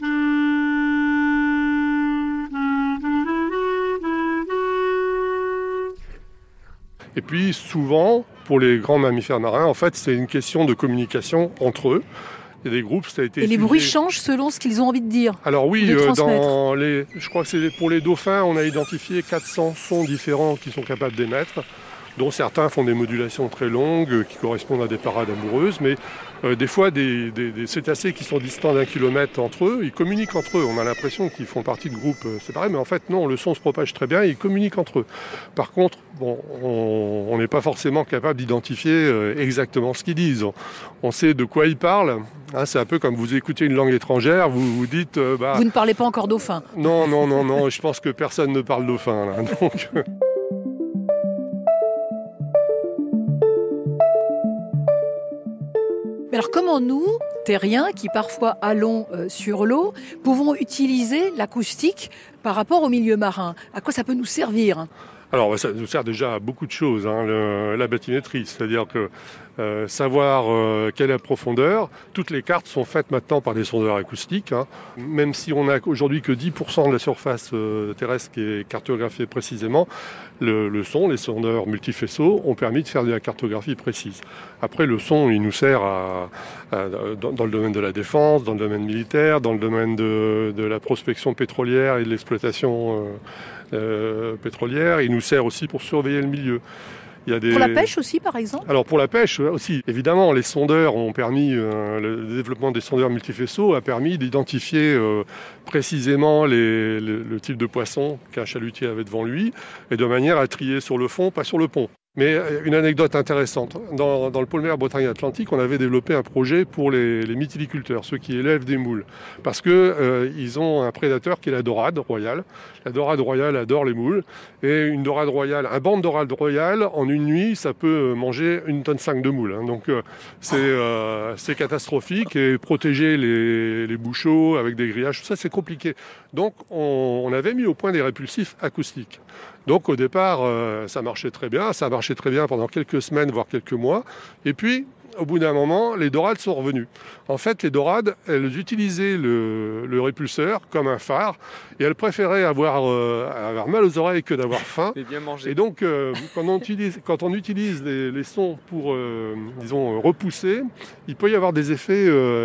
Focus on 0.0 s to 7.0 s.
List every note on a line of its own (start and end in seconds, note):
0.00 2.48 D4
2.50 2.99 C#4
3.00 3.24 D4
3.24 3.49 E4
3.49 3.98 F#4
4.00 4.46 E4
4.46 5.95 F#4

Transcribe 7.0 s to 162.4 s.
et puis souvent pour les grands mammifères marins, en fait, c'est une question de communication entre eux. Il y a des groupes, ça a été. Et les bruits changent selon ce qu'ils ont envie de dire. Alors oui, euh, dans les, je crois que c'est pour les dauphins, on a identifié 400 sons différents qu'ils sont capables d'émettre dont certains font des modulations très longues euh, qui correspondent à des parades amoureuses, mais euh, des fois des, cétacés qui sont distants d'un kilomètre entre eux, ils communiquent entre eux. On a l'impression qu'ils font partie de groupes euh, séparés, mais en fait non, le son se propage très bien et ils communiquent entre eux. Par contre, bon, on n'est pas forcément capable d'identifier exactement ce qu'ils disent. On, sait de quoi ils parlent. Hein, c'est un peu comme vous écoutez une langue étrangère, vous vous dites... Bah, vous ne parlez pas encore dauphin Non, non, non, non, je pense que personne ne parle dauphin. Là, donc... alors comment nous, terriens, qui parfois allons euh, sur l'eau, pouvons utiliser l'acoustique par rapport au milieu marin À quoi ça peut nous servir? Alors, ça nous sert déjà à beaucoup de choses, hein, la batimétrie, c'est-à-dire que euh, savoir euh, quelle est la profondeur. Toutes les cartes sont faites maintenant par des sondeurs acoustiques. Hein. Même si on n'a aujourd'hui que 10% de la surface euh, terrestre qui est cartographiée précisément, le, son, les sondeurs multifaisceaux ont permis de faire de la cartographie précise. Après, le son, il nous sert dans, le domaine de la défense, dans le domaine militaire, dans le domaine de, de la prospection pétrolière et de l'exploitation pétrolière. Il nous sert aussi pour surveiller le milieu. Pour la pêche aussi, par exemple? Alors pour la pêche aussi, évidemment, les sondeurs ont permis, euh, le développement des sondeurs multifaisceaux a permis d'identifier euh, précisément le, type de poisson qu'un chalutier avait devant lui, et de manière à trier sur le fond, pas sur le pont. Mais euh, une anecdote intéressante, dans, le pôle Bretagne-Atlantique, on avait développé un projet pour les, les mytiliculteurs, ceux qui élèvent des moules, parce que euh, ils ont un prédateur qui est la dorade royale. La dorade royale adore les moules, et une dorade royale, un banc de dorade royale, en une nuit, ça peut manger une tonne 5 de moules. Hein. Donc euh, c'est catastrophique, et protéger les, les bouchots avec des grillages, tout ça c'est compliqué. Donc on, on avait mis au point des répulsifs acoustiques. Donc au départ, euh, ça marchait très bien, ça a marché très bien pendant quelques semaines, voire quelques mois. Et puis, au bout d'un moment, les dorades sont revenues. En fait, les dorades, elles utilisaient le, répulseur comme un phare et elles préféraient avoir, euh, avoir mal aux oreilles que d'avoir faim. Et bien manger. Et donc, euh, quand, on utilise, quand on utilise les, sons pour, disons, repousser, il peut y avoir des effets